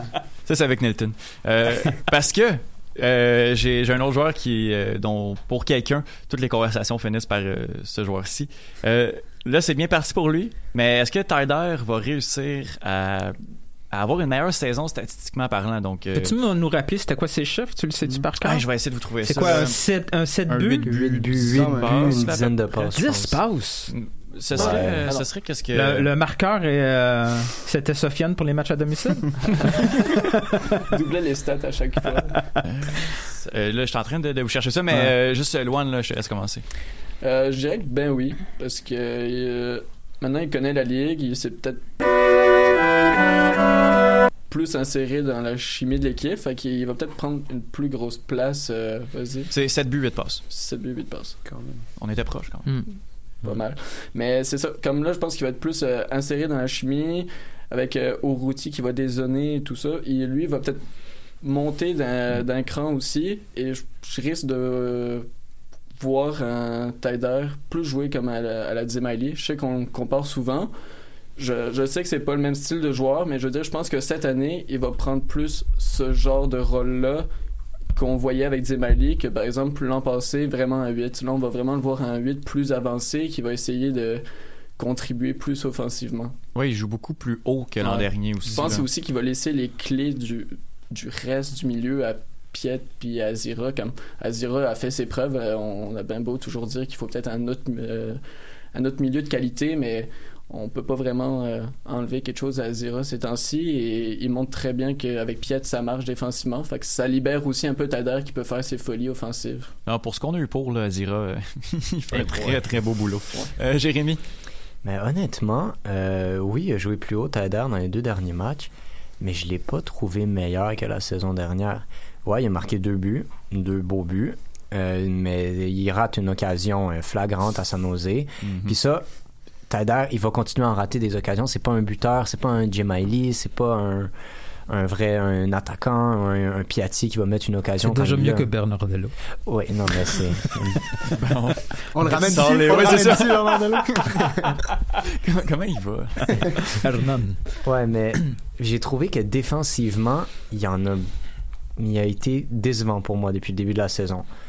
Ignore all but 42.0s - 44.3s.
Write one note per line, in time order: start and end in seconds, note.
42.00 42.77 B3
42.00 42.75 F#4
42.00 44.29 B4
42.00 42.76 D5
42.75 43.16 E3
42.75 43.13 E4
42.75 43.14 G5
43.14 43.54 F#3
43.14 43.54 D4
43.14 43.53 F#5
43.54 44.29 G3
43.54 43.93 C#4
43.54 44.29 E5
43.93 44.29 B3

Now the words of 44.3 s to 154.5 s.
plus inséré dans la chimie de l'équipe, fait qu'il va peut-être prendre une plus grosse place. euh, Vas-y, C'est 7 buts, 8 passes. 7 buts, 8 passes. On était proche quand même. Pas mal. Mais c'est ça, comme là, je pense qu'il va être plus euh, inséré dans la chimie. avec euh, Urruti qui va dézonner et tout ça. Et lui va peut-être monter d'un d'un cran aussi. Et je, je risque de voir un Tyder plus jouer comme à la, à la. Je sais qu'on compare souvent. Je, je sais que c'est pas le même style de joueur, mais je veux dire, je pense que cette année, il va prendre plus ce genre de rôle-là qu'on voyait avec Zemali, que par exemple l'an passé, vraiment un 8. Là, on va vraiment le voir un 8 plus avancé qui va essayer de contribuer plus offensivement. Oui, il joue beaucoup plus haut que l'an Ouais. dernier aussi. Je pense là. aussi qu'il va laisser les clés du, du reste du milieu à Piet puis Azira. Comme Azira a fait ses preuves, euh, on a bien beau toujours dire qu'il faut peut-être un autre, euh, un autre milieu de qualité, mais on peut pas vraiment euh, enlever quelque chose à Azira ces temps-ci. Et il montre très bien qu'avec Piet, ça marche défensivement. Fait que ça libère aussi un peu Tader qui peut faire ses folies offensives. Non, pour ce qu'on a eu pour, là, Azira, euh, il fait un très très beau boulot. Euh, Jérémy? Mais honnêtement, euh, oui, il a joué plus haut Taider dans les deux derniers matchs, mais je l'ai pas trouvé meilleur que la saison dernière. Ouais, il a marqué deux buts, deux beaux buts, euh, mais il rate une occasion euh, flagrante à San Jose. Mhm. Puis ça, Taider, il va continuer à en rater des occasions. C'est pas un buteur, c'est pas un Jemaili, c'est pas un, un vrai un attaquant, un, un Piatti qui va mettre une occasion. C'est déjà mieux que Bernardello. Oui, non, mais c'est. On le ramène dessus, les- on ouais, c'est ça. dessus, Bernardello. comment, comment il va? Hernan. Ouais, mais j'ai trouvé que défensivement, il y en a. Il a été décevant pour moi depuis le début de la saison.